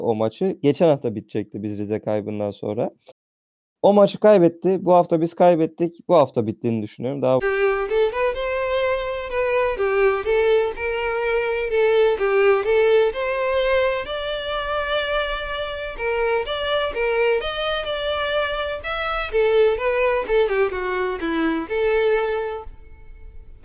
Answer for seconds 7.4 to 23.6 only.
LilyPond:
\new Staff \with { instrumentName = "violin" } { \time 4/4 \tempo 4 = 126 g'4 a'8 b'8 c''2 | b'4 g'4 a'4 ais'4~ | ais'4 a'4 g'4 a'4 | c''2 d''2~ |
d''2 ais'4 d''4 | ais'4 dis''4 d''2 | e''4 a'4 b'4 a'8 g'8 | fis'4 e'4 a'2 | }